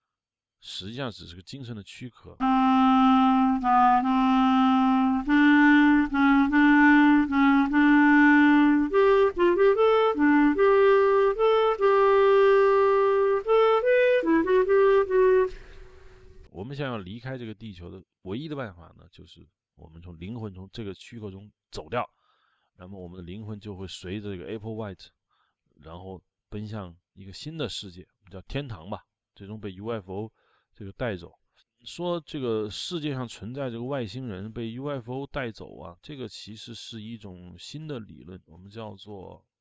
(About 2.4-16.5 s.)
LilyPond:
\new Staff \with { instrumentName = "clarinet" } { \time 4/4 \tempo 4 = 147 c'2. b4 | c'2. d'4~ | d'4 cis'4 d'2 | cis'4 d'2. |
g'4 f'8 g'8 a'4 d'4 | g'2 a'4 g'4~ | g'2. a'4 | b'4 e'8 fis'8 g'4 fis'4 | }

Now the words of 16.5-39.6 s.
我们想要离开这个地球的唯一的办法呢，就是我们从灵魂从这个躯壳中走掉，那么我们的灵魂就会随着这个 Apple White，然后奔向一个新的世界，叫天堂吧，最终被 UFO 这个带走。说这个世界上存在这个外星人被 UFO 带走啊，这个其实是一种新的理论，我们叫做